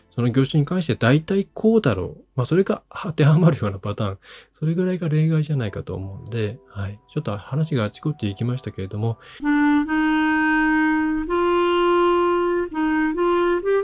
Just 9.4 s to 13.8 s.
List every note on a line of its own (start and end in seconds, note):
9.40 9.85 D4
9.85 11.25 D#4
11.26 12.67 F4
12.71 13.14 D#4
13.14 13.60 F4
13.62 13.83 G4